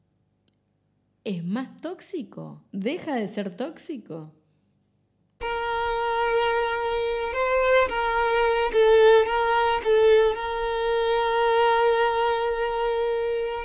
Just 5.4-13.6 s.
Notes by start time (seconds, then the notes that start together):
5.41 A#4
7.33 C5
7.88 A#4
8.72 A4
9.26 A#4
9.83 A4
10.35 A#4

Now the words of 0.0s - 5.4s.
es más tóxico? ¿Deja de ser tóxico?